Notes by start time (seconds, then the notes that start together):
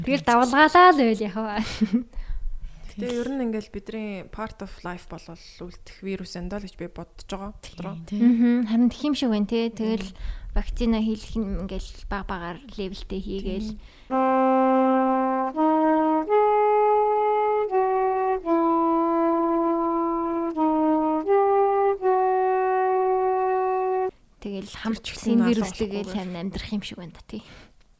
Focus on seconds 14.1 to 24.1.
14.10 C4
15.53 D#4
16.26 G#4
17.66 F#4
18.40 E4
20.53 D#4
21.23 G4
21.97 F#4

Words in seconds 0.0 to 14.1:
Тэгэл давлгаалаа л байл яхаа. Гэтэ ер нь ингээл бидний part of life болвол үлдэх вирус эндаа л гэж би бодож байгаа. Дотроо. Аа. Харин тхим шиг байна те. Тэгэл вакцина хийх нь ингээл баг багаар левелтэй хийгээл